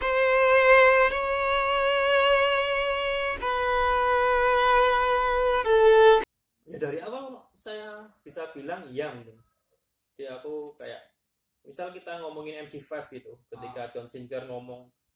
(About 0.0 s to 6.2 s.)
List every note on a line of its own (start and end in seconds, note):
0.01 1.10 C5
1.10 3.37 C#5
3.41 5.64 B4
5.64 6.21 A4